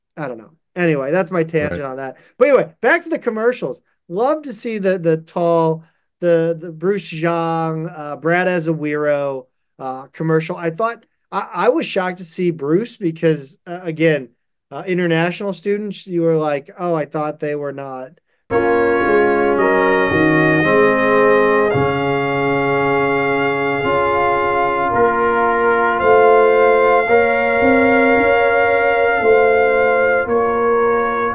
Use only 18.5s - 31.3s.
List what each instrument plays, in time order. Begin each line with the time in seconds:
18.50 tuba A#3, trombone C#4, horn F4, trumpet C#5
19.06 tuba G#3
19.56 tuba F#3, horn A#4, trumpet D#5
20.10 tuba D#3, horn F#4
20.63 tuba G#3, trombone C4, horn G#4
21.70 tuba C#3, trombone C#4, trumpet F5
23.83 tuba C#4, trombone F4
24.89 tuba A#3, horn A#4, trumpet A#4
25.99 tuba A3, horn C5, trumpet F5
27.06 tuba A#3, trombone A#4, horn C#5
27.61 tuba C4
28.16 tuba C#4
29.20 tuba A3, trombone F4, horn C5
30.26 tuba A#3, horn A#4, trumpet C#5